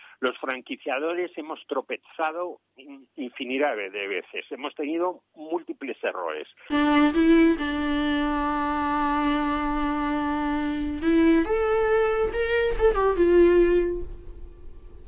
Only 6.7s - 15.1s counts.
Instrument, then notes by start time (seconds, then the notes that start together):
viola
6.70 D4
7.13 E4
7.58 D4
11.02 E4
11.45 A4
12.33 A#4
12.78 A4
12.95 G4
13.16 F4